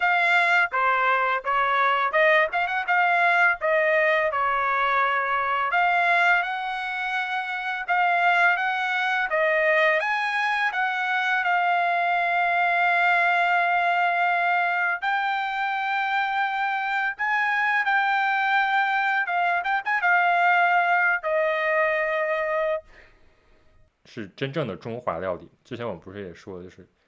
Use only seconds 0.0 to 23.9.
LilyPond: \new Staff \with { instrumentName = "trumpet" } { \time 4/4 \tempo 4 = 84 f''4 c''4 cis''4 dis''8 f''16 fis''16 | f''4 dis''4 cis''2 | f''4 fis''2 f''4 | fis''4 dis''4 gis''4 fis''4 |
f''1~ | f''4 g''2. | gis''4 g''2 f''8 g''16 gis''16 | f''4.~ f''16 dis''2~ dis''16 | }